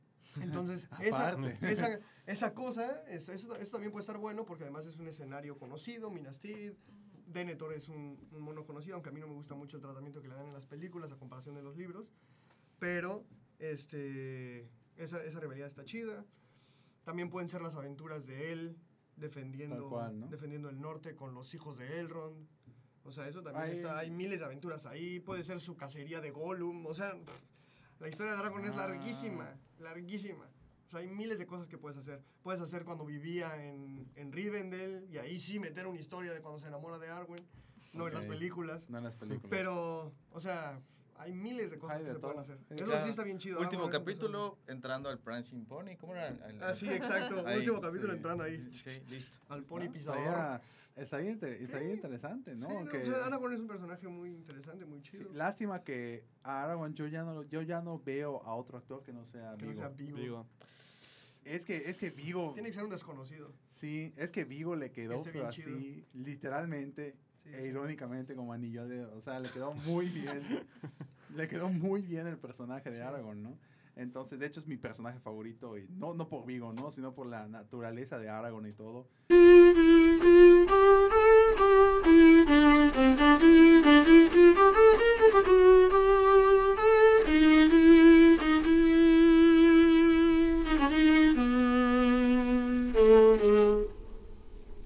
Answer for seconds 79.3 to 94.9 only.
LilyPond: \new Staff \with { instrumentName = "viola" } { \time 4/4 \tempo 4 = 132 f'4 e'4 f'4 g'4 | a'4 g'4 e'4 d'4 | c'8 d'8 e'4 d'8 e'8 f'8 g'8 | a'8 ais'8 a'16 g'16 fis'4 g'4.~ |
g'8 a'4 dis'4 e'4. | dis'8 e'2.~ e'8~ | e'4 dis'16 cis'16 dis'4 b4.~ | b2 a4 gis4 | }